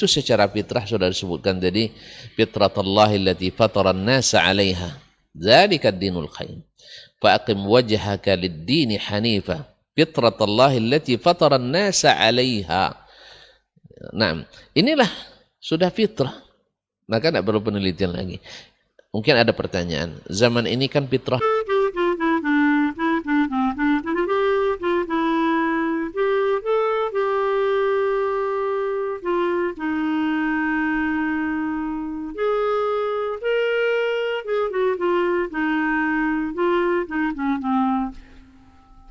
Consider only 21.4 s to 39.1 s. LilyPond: \new Staff \with { instrumentName = "clarinet" } { \time 4/4 \tempo 4 = 115 a'8 g'8 f'8 e'8 d'4 e'8 d'8 | c'8 d'8 e'16 f'16 g'4 f'8 e'4~ | e'4 g'4 a'4 g'4~ | g'2. f'4 |
dis'1~ | dis'4 gis'2 ais'4~ | ais'4 gis'8 fis'8 f'4 dis'4~ | dis'4 f'4 dis'8 cis'8 c'4 | }